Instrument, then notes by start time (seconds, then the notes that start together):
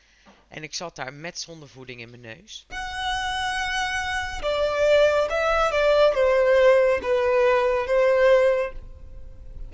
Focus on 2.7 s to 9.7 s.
violin
2.70 F#5
4.42 D5
5.29 E5
5.71 D5
6.14 C5
7.02 B4
7.86 C5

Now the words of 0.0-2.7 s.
En ik zat daar met zondevoeding in mijn neus.